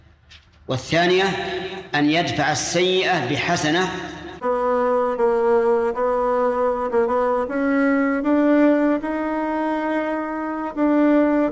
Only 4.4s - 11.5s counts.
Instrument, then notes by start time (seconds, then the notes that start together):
bassoon
4.41 B3
5.17 A#3
5.94 B3
6.91 A#3
7.07 B3
7.48 C#4
8.23 D4
9.02 D#4
10.75 D4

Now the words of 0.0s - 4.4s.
والثانية أن يدفع السيئة بحسنة